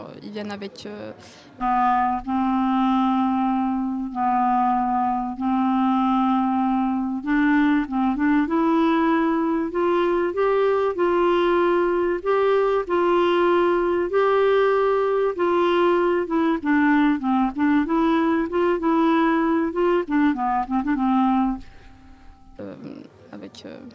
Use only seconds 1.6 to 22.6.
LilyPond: \new Staff \with { instrumentName = "clarinet" } { \time 4/4 \tempo 4 = 96 b4 c'2. | b2 c'2~ | c'4 d'4 c'8 d'8 e'4~ | e'4 f'4 g'4 f'4~ |
f'4 g'4 f'2 | g'2 f'4. e'8 | d'4 c'8 d'8 e'4 f'8 e'8~ | e'4 f'8 d'8 b8 c'16 d'16 c'4 | }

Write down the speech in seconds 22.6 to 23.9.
avec, euh,